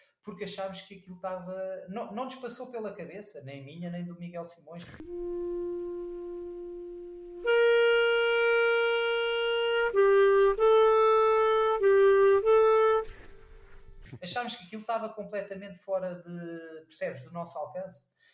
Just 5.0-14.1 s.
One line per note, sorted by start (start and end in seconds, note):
5.00 7.44 F4
7.44 9.92 A#4
9.93 10.55 G4
10.57 11.80 A4
11.80 12.42 G4
12.42 13.04 A4